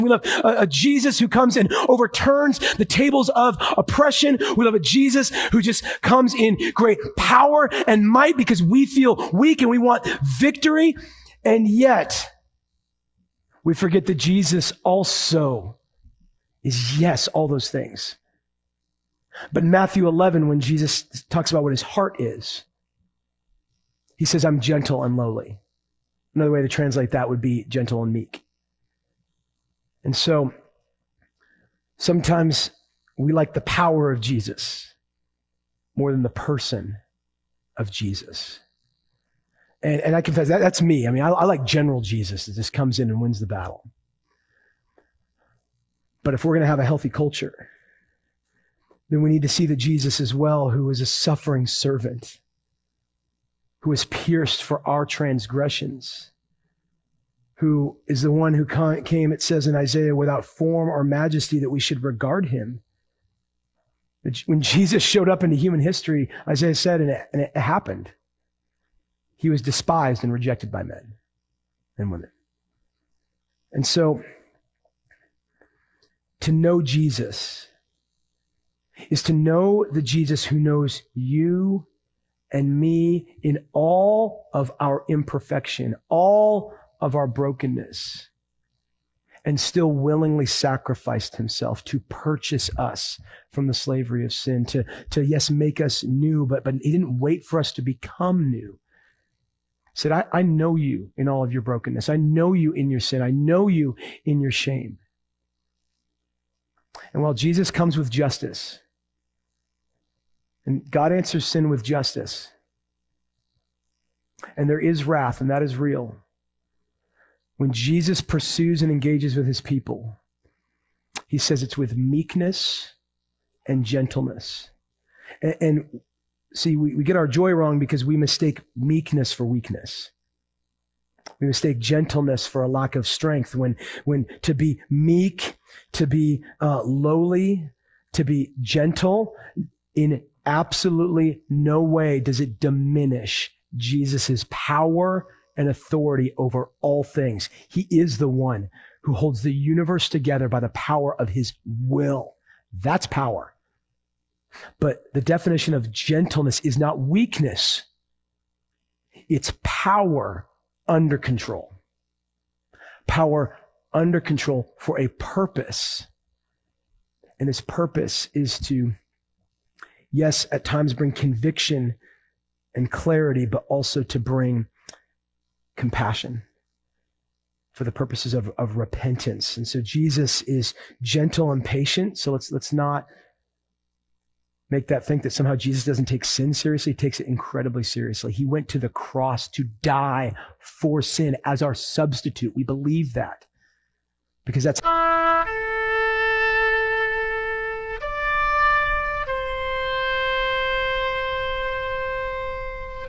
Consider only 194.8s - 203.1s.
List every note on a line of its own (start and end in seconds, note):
194.83 195.45 E4
195.45 198.00 A4
198.00 199.27 D5
199.27 203.09 C5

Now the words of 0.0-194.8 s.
And we love a Jesus who comes and overturns the tables of oppression we love a Jesus who just comes in great power and might because we feel weak and we want victory. And yet we forget that Jesus also is yes, all those things. But Matthew 11, when Jesus talks about what his heart is, he says, I'm gentle and lowly. Another way to translate that would be gentle and meek. And so sometimes we like the power of Jesus more than the person of Jesus. And, and I confess that that's me. I mean, I, I like General Jesus that just comes in and wins the battle. But if we're going to have a healthy culture, then we need to see the Jesus as well, who is a suffering servant, who is pierced for our transgressions, who is the one who came, it says in Isaiah, without form or majesty, that we should regard him. When Jesus showed up into human history, Isaiah said, and it, and it happened. He was despised and rejected by men and women. And so, to know Jesus is to know the Jesus who knows you and me in all of our imperfection, all of our brokenness and still willingly sacrificed himself to purchase us from the slavery of sin, to, to yes, make us new, but, but he didn't wait for us to become new. He said, I, I know you in all of your brokenness. I know you in your sin. I know you in your shame. And while Jesus comes with justice, and God answers sin with justice, And there is wrath, and that is real. When Jesus pursues and engages with his people, he says it's with meekness and gentleness. And, and see, we, we get our joy wrong because we mistake meekness for weakness. We mistake gentleness for a lack of strength when, when to be meek, to be uh, lowly, to be gentle in absolutely no way does it diminish Jesus' power and authority over all things. He is the one who holds the universe together by the power of his will. That's power. But the definition of gentleness is not weakness. It's power under control. Power under control for a purpose. And his purpose is to, yes, at times bring conviction and clarity, but also to bring compassion for the purposes of, of repentance. And so Jesus is gentle and patient. So let's, let's not make that think that somehow Jesus doesn't take sin seriously. He takes it incredibly seriously. He went to the cross to die for sin as our substitute. We believe that because that's